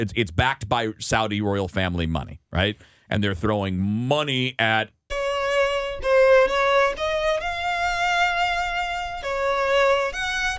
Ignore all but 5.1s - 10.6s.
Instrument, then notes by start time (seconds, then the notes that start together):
violin
5.10 C#5
6.02 C5
6.48 C#5
6.97 D#5
7.40 F5
9.22 C#5
10.12 F#5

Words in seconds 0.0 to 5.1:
It's, it's backed by Saudi royal family money, right? And they're throwing money at